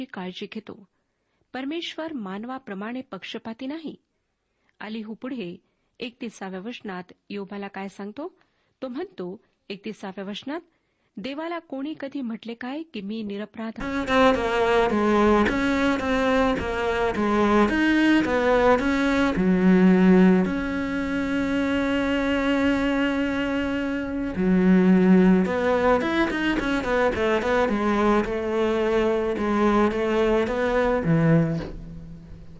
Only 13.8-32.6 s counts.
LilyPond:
\new Staff \with { instrumentName = "cello" } { \time 4/4 \tempo 4 = 108 cis'8 c'8 ais4 gis4 cis'4 | c'4 ais4 gis4 dis'4 | b4 cis'4 fis2 | cis'1~ |
cis'2. fis4~ | fis4 b4 e'8 dis'8 cis'8 b8 | a8 b8 gis4 a2 | gis4 a4 b4 e4 | }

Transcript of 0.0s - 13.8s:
काळजी घेतो. परमेश्वर मानवाप्रमाणे पक्षपाती नाही. अलिहू पुढे एकतीसाव्या वचनात योबाला काय सांगतो? तो म्हणतो एकतीसाव्या वचनात देवाला कोणी कधी म्हटले काय की मी निरपराध